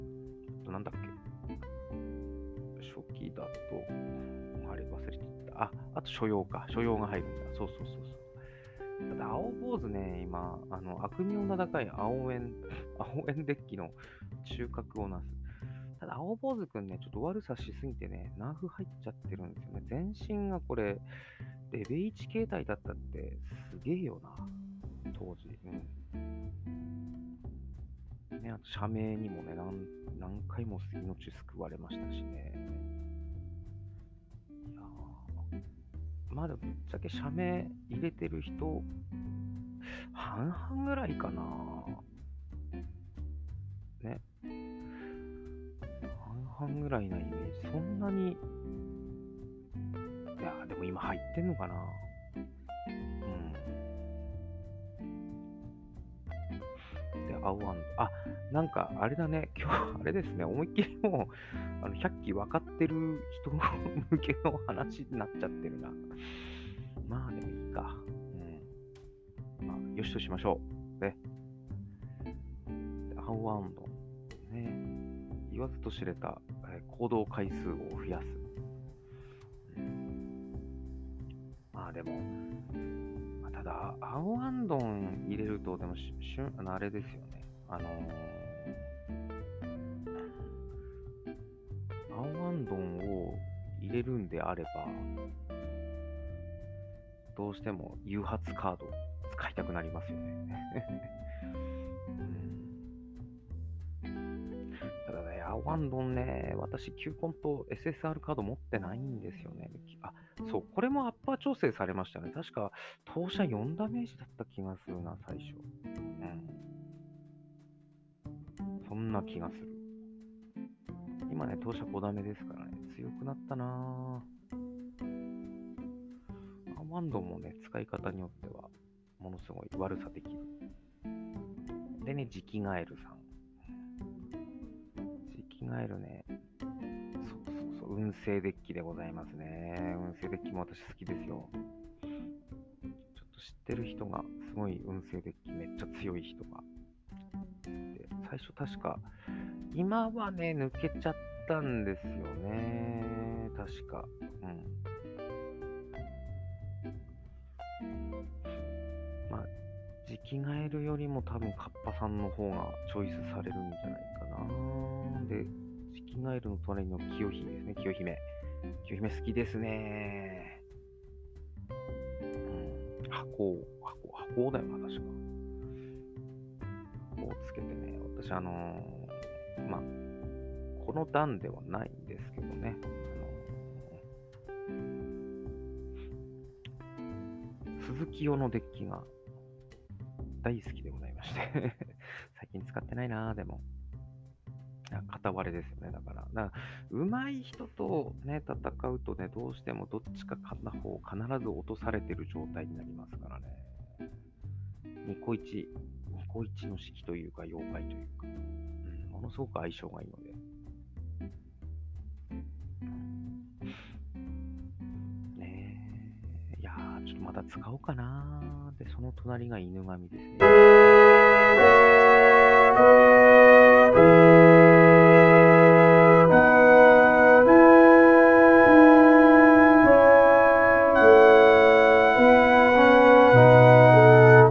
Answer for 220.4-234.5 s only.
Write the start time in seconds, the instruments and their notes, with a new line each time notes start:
220.40 tuba G#3, trombone G#4, horn B4, trumpet E5
221.56 tuba A#3, trombone F#4, horn C#5
222.75 tuba B3, horn B4, trumpet D#5
223.92 tuba E3, trombone G#4, trumpet E5
226.27 tuba B3, trombone D#4, trumpet F#5
227.44 trombone E4, tuba E4, trumpet G#5
228.65 tuba D#4
229.83 tuba C#4, horn C#5
230.94 tuba A3, trumpet F#5
232.15 tuba B3, horn B4
232.76 trombone C#4
233.32 tuba B2, trombone D#4
233.93 horn A4